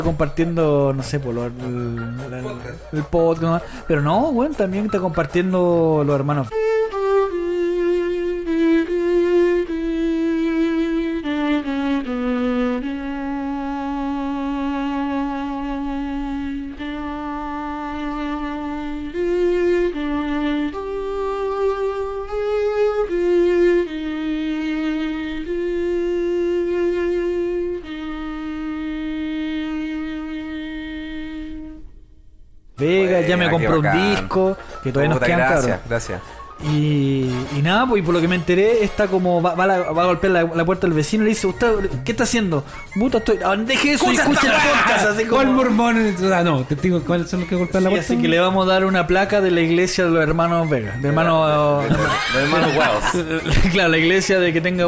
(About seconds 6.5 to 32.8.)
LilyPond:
\new Staff \with { instrumentName = "viola" } { \time 4/4 \tempo 4 = 76 a'8 g'8 f'4. e'8 f'4 | e'2 d'8 cis'8 b4 | cis'1~ | cis'4 d'2. |
f'4 d'4 g'2 | gis'4 f'4 dis'2 | f'2. dis'4~ | dis'1 | }